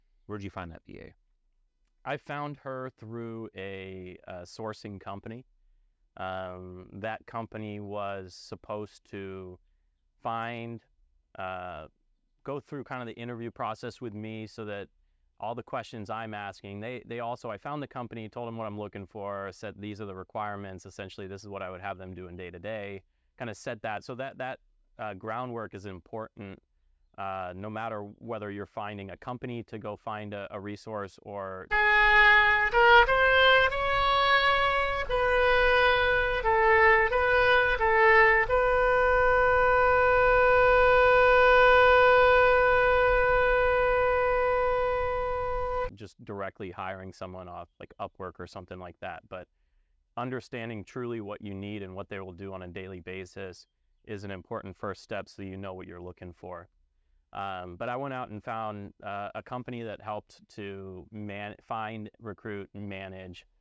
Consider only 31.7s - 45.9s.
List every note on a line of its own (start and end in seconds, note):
31.70 32.71 G#4
32.72 33.05 A#4
33.07 33.70 C5
33.70 35.05 C#5
35.09 36.43 B4
36.43 37.10 A4
37.10 37.78 B4
37.79 38.46 A4
38.48 45.89 B4